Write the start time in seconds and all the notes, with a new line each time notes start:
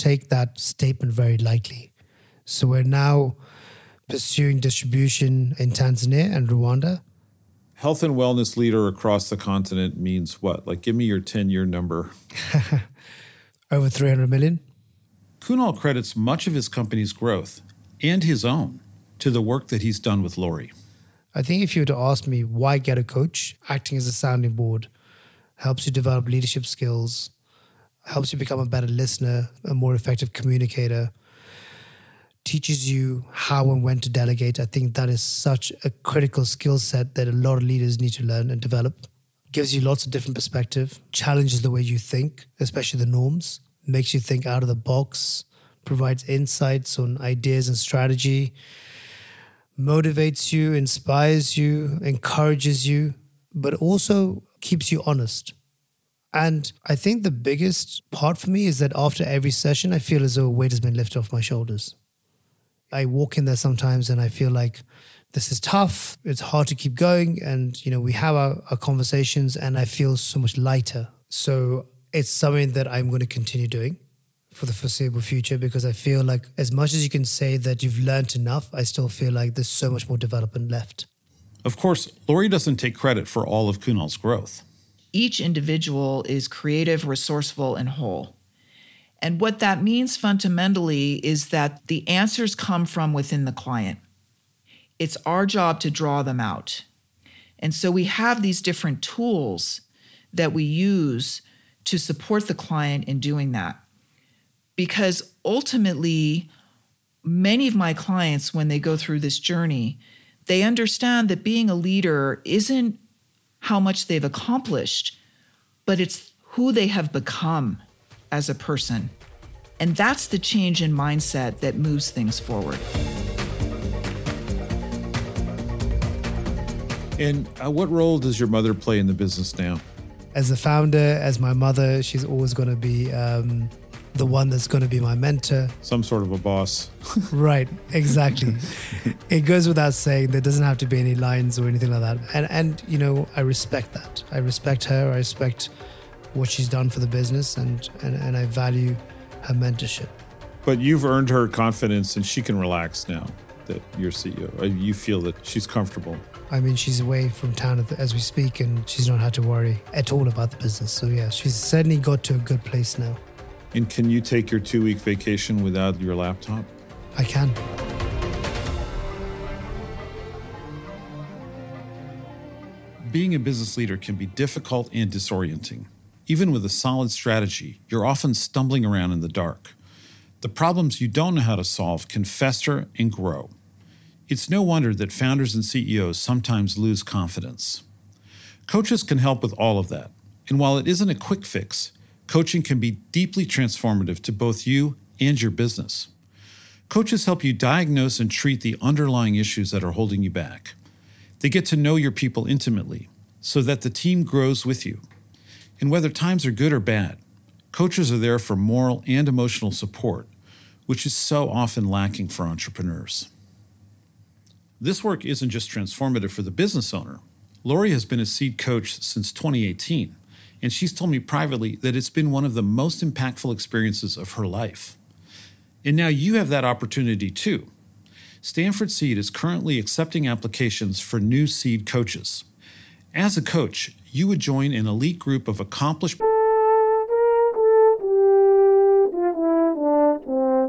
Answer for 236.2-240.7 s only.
236.20 A4
237.08 A#4
237.54 A4
237.99 G4
239.12 F4
239.33 E4
239.75 D4
240.25 C4